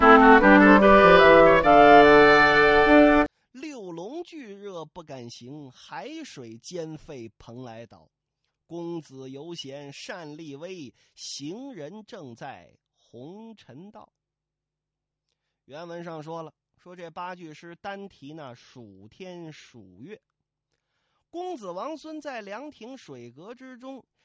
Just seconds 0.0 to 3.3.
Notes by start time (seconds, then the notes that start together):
0.00 A3 C4 E4 A4
0.20 F#4
0.39 G3 D4 G4 B4
0.59 A4 C5
0.79 G4 B4 D5
1.03 F3
1.18 E3 E5
1.45 C#5
1.62 D3 A4 D5 F5
2.03 F#5
2.85 D4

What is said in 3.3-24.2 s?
六龙巨热不敢行，海水煎沸蓬莱岛。公子游闲善立威，行人正在红尘道。原文上说了，说这八句诗单提那暑天暑月，公子王孙在凉亭水阁之中，